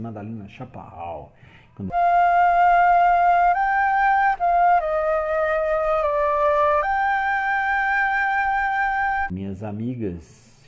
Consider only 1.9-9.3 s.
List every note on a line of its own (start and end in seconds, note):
1.90 3.53 F5
3.53 4.35 G5
4.39 4.80 F5
4.80 6.02 D#5
6.02 6.82 D5
6.82 9.29 G5